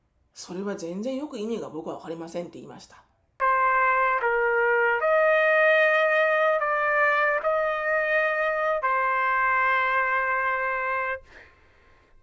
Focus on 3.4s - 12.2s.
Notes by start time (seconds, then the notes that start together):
3.40 C5
4.21 A#4
5.00 D#5
6.60 D5
7.43 D#5
8.82 C5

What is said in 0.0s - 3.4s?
それは全然よく意味が僕は分かりませんって言いました